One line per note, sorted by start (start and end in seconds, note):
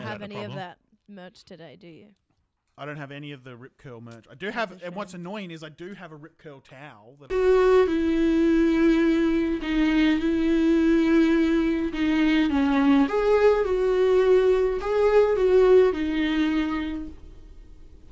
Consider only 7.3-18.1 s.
7.30 7.87 F#4
7.87 9.60 E4
9.61 10.19 D#4
10.19 11.92 E4
11.92 12.49 D#4
12.49 13.07 C#4
13.08 13.64 G#4
13.64 14.79 F#4
14.81 15.36 G#4
15.36 15.92 F#4
15.92 17.08 D#4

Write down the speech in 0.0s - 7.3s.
have Not a any of that merch today, do you? I don't have any of the Rip Curl merch. I do have, and what's annoying is I do have a Rip Curl towel that